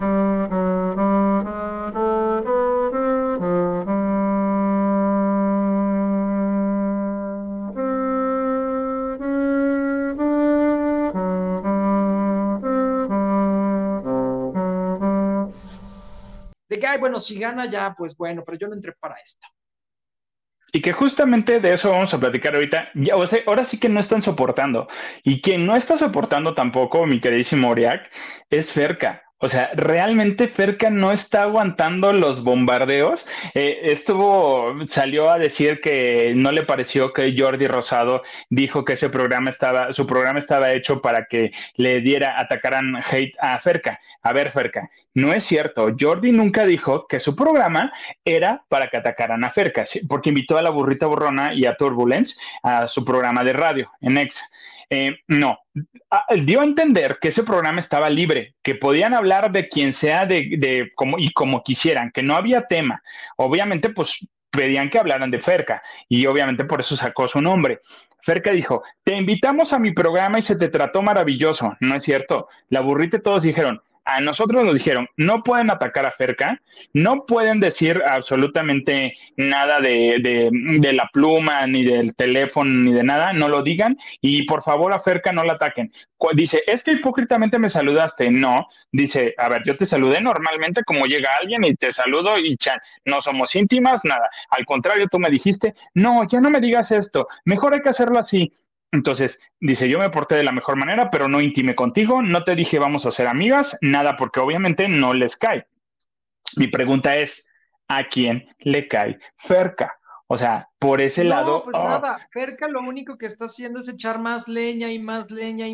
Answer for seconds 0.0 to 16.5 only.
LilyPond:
\new Staff \with { instrumentName = "bassoon" } { \time 4/4 \tempo 4 = 124 g4 fis4 g4 gis4 | a4 b4 c'4 f4 | g1~ | g1 |
c'2. cis'4~ | cis'4 d'2 fis4 | g2 c'4 g4~ | g4 c4 fis4 g4 | }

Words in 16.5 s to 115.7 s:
de que, ay, bueno, si gana ya, pues bueno, pero yo no entré para esto. Y que justamente de eso vamos a platicar ahorita. Ya, o sea, ahora sí que no están soportando. Y quien no está soportando tampoco, mi queridísimo Oriac, es Ferca. O sea, realmente Ferca no está aguantando los bombardeos. Eh, estuvo, salió a decir que no le pareció que Jordi Rosado dijo que ese programa estaba, su programa estaba hecho para que le diera, atacaran hate a Ferca. A ver, Ferca, no es cierto. Jordi nunca dijo que su programa era para que atacaran a Ferca, porque invitó a la burrita borrona y a Turbulence a su programa de radio en Exa. Eh, no, ah, dio a entender que ese programa estaba libre, que podían hablar de quien sea de, como, y como quisieran, que no había tema. Obviamente, pues pedían que hablaran de Ferca y obviamente por eso sacó su nombre. Ferca dijo, te invitamos a mi programa y se te trató maravilloso. No es cierto. La burrita todos dijeron, a nosotros nos dijeron, no pueden atacar a Ferca, no pueden decir absolutamente nada de, de, la pluma, ni del teléfono, ni de nada, no lo digan y por favor a Ferca no la ataquen. Dice, es que hipócritamente me saludaste. No, dice, a ver, yo te saludé normalmente como llega alguien y te saludo y chan, no somos íntimas, nada. Al contrario, tú me dijiste, no, ya no me digas esto, mejor hay que hacerlo así. Entonces, dice, yo me porté de la mejor manera, pero no intime contigo, no te dije vamos a ser amigas, nada, porque obviamente no les cae. Mi pregunta es, ¿a quién le cae Ferca? O sea, por ese no, lado... Pues oh. nada, Ferca lo único que está haciendo es echar más leña y más leña y